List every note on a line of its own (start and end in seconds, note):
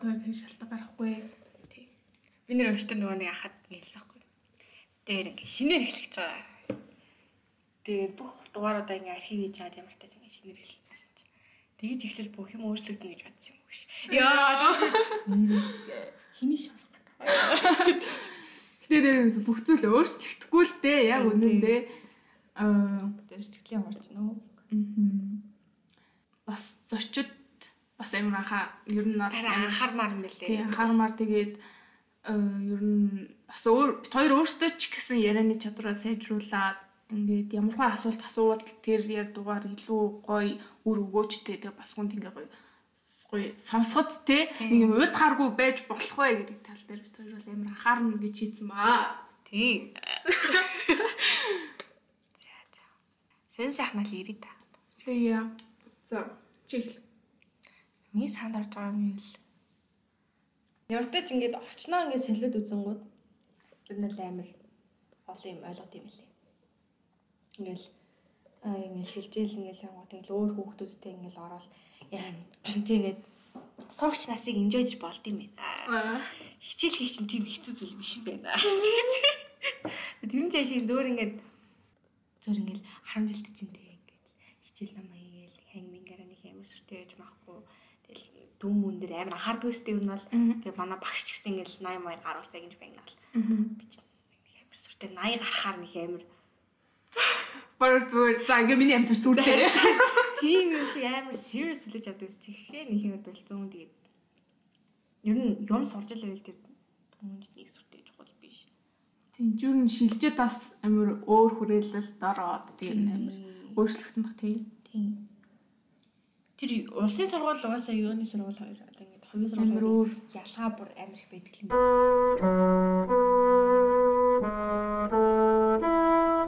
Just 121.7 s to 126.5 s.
121.70 122.36 B3
122.41 123.06 F#3
123.06 124.40 B3
124.40 125.08 G#3
125.10 125.78 A3
125.80 126.47 E4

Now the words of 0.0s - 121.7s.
хоёр тэр шалтак гарахгүй. Тий. Би нэр өчтөр нөгөө нэг ахад нэлсэхгүй. Тэр ингээ шинээр эхлэх байгаа. Тэгээд бүх дугааруудаа ингээ архив хийж чаад ямар тач ингээ шинээр эхлэх Тэгэж ихлэл бүх юм өөрчлөгдөн гэж бодсон юм биш. Яа. Хиний шалтак. Гэтээ дээр юмс бүх зүйл өөрчлөгдөхгүй л дээ. Яг үнэндээ. Аа Тэр сэтгэлийн орч нөө. Мгм. бас зочид бас амар анхаа ер нь бол анхаармаар юм байлээ. тий анхаармаар тэгээд ер нь бас өөр хоёр өөрсдөө ч гэсэн ярианы чадвараа сайжруулад ингээд ямархай асуулт асуувал тэр яг дугаар илүү гоё үр өгөөжтэй тэгээ бас хүнд ингээ гоё гоё сонсоход те нэг юм уйдхааргүй байж болох вэ гэдэг тал дээр бид хоёр бол амар анхаарна гэж хийсэн баа. Тий. За за. Сэн сайхнаа л ирээ та. Тэгээ за чихл Миний санд орж байгаа юм л. Явартаж ингээд орчноо ингээд солиод үзэнгүүд бид нар амар олон юм ойлгод юм лээ. Ингээл аа ингээд шилжээл ингээд явгууд ингээд өөр хүүхдүүдтэй ингээд ороод яа тийм ингээд сурагч насыг инжойж болд юм байна. Хичээл хийх чинь тийм хэцүү зүйл биш юм байна. Тэр нь цаашаа зөөр ингээд зөөр ингээд 10 жилд чинь тэг ингээд хичээл намаа хийгээл ханг мингаараа нэг амар сүртэй байж маахгүй тэгэл дүн мөн дээр амар анхаардаг өстэй юм бол тэгээ манай багш ч гэсэн ингээл 80 маяг гаруултаа гэж байгнаал. Би ч амар сүртэй 80 гарахаар нэг амар Баар зүгээр за ингээ миний амтэр сүрлээ. тийм юм шиг амар serious хүлээж авдаг ус тэгэхээр нэг амар болцсон тэгээд ер нь юм сурж байвал тэр хүмүүнд нэг сүртэй чухал биш. Тийм зүр нь шилжээд бас амар өөр хүрээлэлд ороод тийм амар өөрчлөгдсөн баг тийм. Тийм. Тэр улсын сургууль угаасаа юуны сургууль хоёр одоо ингээд хувийн сургууль ялгаа бүр амар их байдаг юм